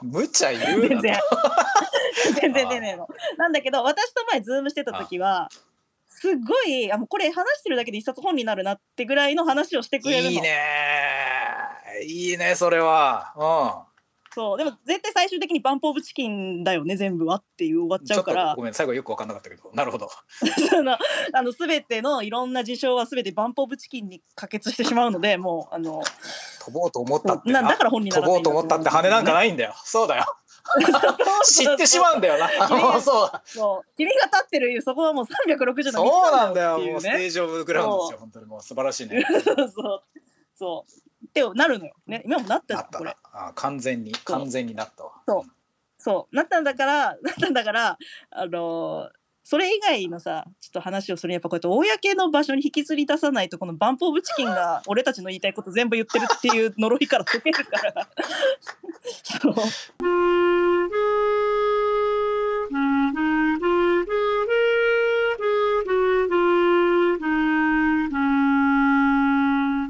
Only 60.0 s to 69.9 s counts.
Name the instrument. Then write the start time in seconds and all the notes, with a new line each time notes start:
clarinet
60.00 F4
60.89 G#4
62.69 C#4
63.13 D#4
63.60 F4
64.06 G#4
64.46 A#4
65.39 G#4
65.85 F#4
66.28 F4
67.19 D#4
68.10 C#4